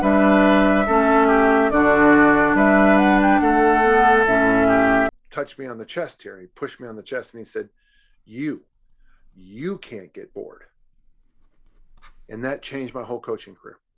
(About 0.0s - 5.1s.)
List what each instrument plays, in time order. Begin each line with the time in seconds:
0.00 bassoon G3, clarinet D4, oboe B4, flute E5
0.86 bassoon A3, clarinet C#4, oboe A4
1.27 oboe G4
1.70 bassoon D3, clarinet D4, oboe F#4, flute D5
2.54 bassoon G3, oboe B4, flute E5
2.97 flute F#5
3.22 flute G5
3.39 bassoon A3, oboe A4, flute F#5
3.82 clarinet B3
4.26 bassoon A2, clarinet C#4, flute E5
4.67 oboe G4